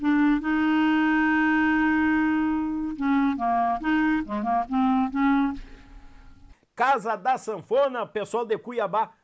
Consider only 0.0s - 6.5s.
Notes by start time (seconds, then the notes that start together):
0.00 D4
0.40 D#4
2.96 C#4
3.37 A#3
3.80 D#4
4.25 G#3
4.42 A#3
4.68 C4
5.10 C#4